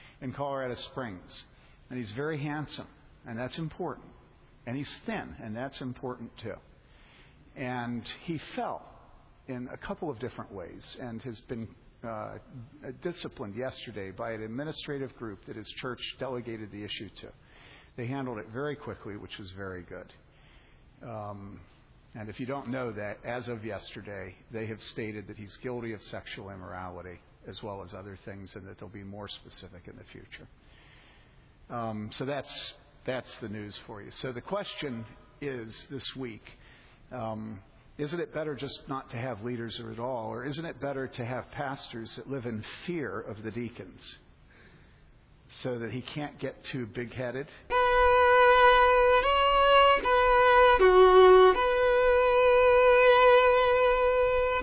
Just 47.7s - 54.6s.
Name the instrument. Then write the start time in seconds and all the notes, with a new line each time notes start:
violin
47.70 B4
49.22 C#5
50.04 B4
50.79 F#4
51.54 B4